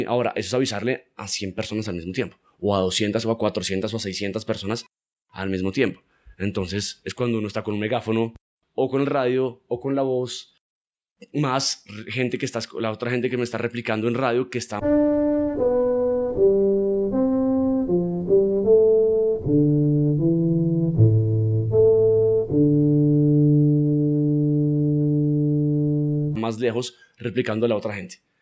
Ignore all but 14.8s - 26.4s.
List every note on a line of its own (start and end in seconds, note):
14.81 15.58 D4
15.58 16.35 B3
16.36 17.11 G3
17.11 17.87 C4
17.87 18.25 F3
18.28 18.64 G3
18.64 19.40 A3
19.45 20.18 D3
20.18 20.95 E3
20.96 21.70 A2
21.70 22.47 A3
22.50 26.35 D3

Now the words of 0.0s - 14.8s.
Ahora, eso es avisarle a 100 personas al mismo tiempo, o a 200, o a 400, o a 600 personas al mismo tiempo. Entonces, es cuando uno está con un megáfono, o con el radio, o con la voz, más gente que está, la otra gente que me está replicando en radio que está